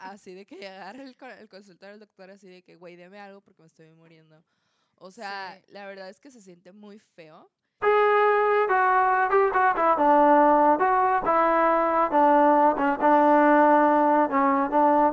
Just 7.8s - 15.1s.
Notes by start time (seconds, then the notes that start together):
7.82 G#4
8.68 F#4
9.30 G4
9.53 F#4
9.76 E4
9.97 D4
10.79 F#4
11.25 E4
12.11 D4
12.77 C#4
13.01 D4
14.29 C#4
14.70 D4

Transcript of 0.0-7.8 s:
así de que llegar el, el consultorio del doctor así de que, güey, deme algo porque me estoy muriendo. O sea, Sí. la verdad es que se siente muy feo.